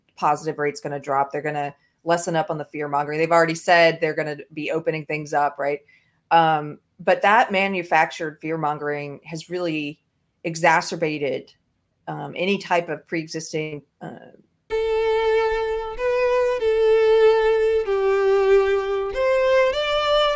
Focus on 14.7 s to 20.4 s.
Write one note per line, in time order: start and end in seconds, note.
14.70 15.96 A4
15.97 16.59 B4
16.59 17.85 A4
17.85 19.12 G4
19.14 19.72 C5
19.72 20.36 D5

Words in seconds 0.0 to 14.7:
positive rate's going to drop. They're going to lessen up on the fear mongering they've already said they're going to be opening things up right? Um, but that manufactured fear mongering has really exacerbated um, any type of pre-existing uh,